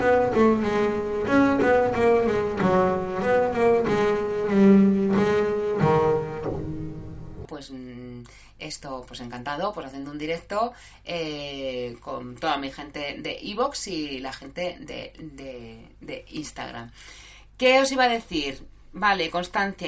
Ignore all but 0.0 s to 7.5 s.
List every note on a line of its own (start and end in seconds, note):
0.00 0.32 B3
0.34 0.62 A3
0.62 1.26 G#3
1.27 1.59 C#4
1.61 1.94 B3
1.94 2.26 A#3
2.26 2.59 G#3
2.61 3.22 F#3
3.22 3.53 B3
3.53 3.86 A#3
3.87 4.50 G#3
4.50 5.14 G3
5.16 5.80 G#3
5.81 6.45 D#3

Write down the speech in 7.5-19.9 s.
Pues mm, esto, pues encantado, pues haciendo un directo eh, con toda mi gente de Evox y la gente de, Instagram. ¿Qué os iba a decir? Vale, constancia.